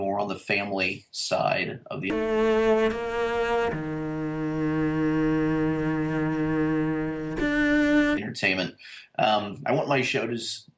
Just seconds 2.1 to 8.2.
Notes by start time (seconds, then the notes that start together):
2.10 A3
2.91 A#3
3.72 D#3
7.39 D4